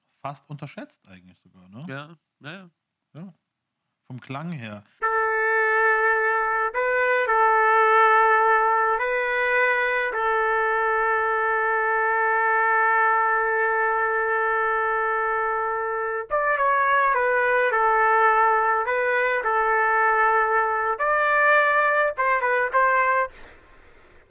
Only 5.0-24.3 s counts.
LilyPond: \new Staff \with { instrumentName = "trumpet" } { \time 4/4 \tempo 4 = 105 a'2. b'4 | a'2. b'4~ | b'4 a'2.~ | a'1~ |
a'2.~ a'8. d''16~ | d''16 cis''4 b'4 a'4.~ a'16~ | a'16 b'4 a'2~ a'8. | d''2 c''8 b'8 c''4 | }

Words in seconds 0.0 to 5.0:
fast unterschätzt eigentlich sogar, ne? Ja, ja, ja. Ja. Vom Klang her.